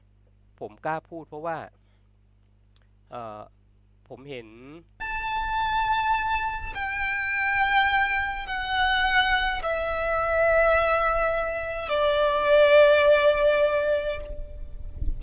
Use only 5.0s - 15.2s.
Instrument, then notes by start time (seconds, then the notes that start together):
violin
5.00 A5
6.74 G5
8.46 F#5
9.62 E5
11.89 D5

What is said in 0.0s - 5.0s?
ผมกล้าพูดเพราะว่าผมเห็น